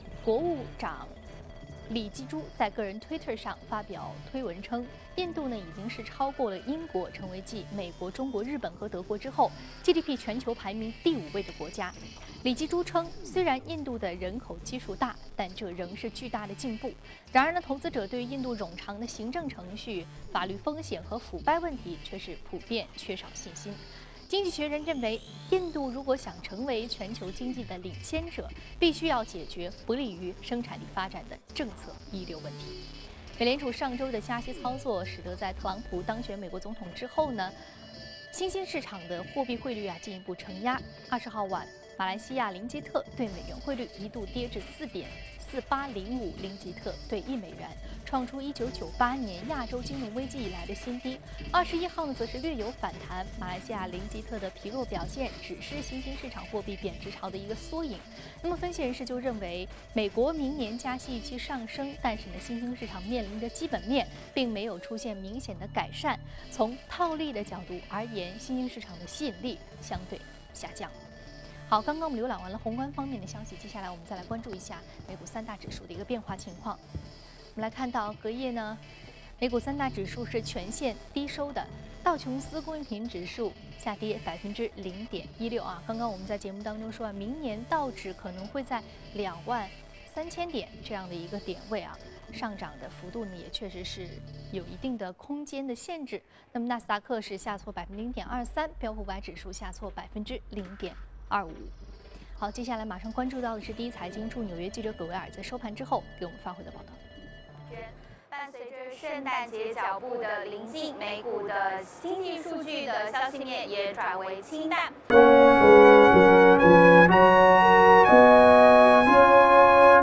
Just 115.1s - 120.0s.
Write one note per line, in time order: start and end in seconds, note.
115.10 115.59 A#3
115.10 117.08 C#4
115.10 115.60 C#5
115.10 116.58 F#5
115.60 116.09 G#3
115.60 116.09 B4
116.12 116.62 F#3
116.12 116.59 A#4
116.58 117.09 F3
116.58 117.08 B4
116.58 117.08 G#5
117.08 118.08 F#3
117.08 119.05 F#4
117.08 117.59 C#5
117.08 118.04 A#5
117.61 118.06 A#4
118.04 119.07 B3
118.04 119.04 D#5
118.04 120.01 G#5
119.05 120.02 C#4
119.05 120.02 F4
119.05 120.02 C#5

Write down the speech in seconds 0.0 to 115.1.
国务长。李基珠在个人 Twitter 上发表推文称，印度呢已经是超过了英国，成为继美国、中国、日本和德国之后 GDP 全球排名第五位的国家。李基珠称，虽然印度的人口基数大，但这仍是巨大的进步。然而呢，投资者对于印度冗长的行政程序、法律风险和腐败问题却是普遍缺少信心。经济学人认为，印度如果想成为全球经济的领先者，必须要解决不利于生产力发展的政策遗留问题。美联储上周的加息操作，使得在特朗普当选美国总统之后呢，新兴市场的货币汇率啊进一步承压。二十号晚，马来西亚林吉特对美元汇率一度跌至四点。四八零五林吉特兑一美元，创出一九九八年亚洲金融危机以来的新低。二十一号呢，则是略有反弹。马来西亚林吉特的疲弱表现，只是新兴市场货币贬值潮的一个缩影。那么，分析人士就认为，美国明年加息预期上升，但是呢，新兴市场面临的基本面并没有出现明显的改善。从套利的角度而言，新兴市场的吸引力相对下降。好，刚刚我们浏览完了宏观方面的消息，接下来我们再来关注一下美股三大指数的一个变化情况。我们来看到隔夜呢，美股三大指数是全线低收的，道琼斯工业平指数下跌百分之零点一六啊。刚刚我们在节目当中说啊，明年道指可能会在两万三千点这样的一个点位啊，上涨的幅度呢也确实是有一定的空间的限制。那么纳斯达克是下挫百分之零点二三，标普五百指数下挫百分之零点。二五，好，接下来马上关注到的是第一财经驻纽约记者葛维尔在收盘之后给我们发回的报道。伴随着圣诞节脚步的临近，美股的经济数据的消息面也转为清淡，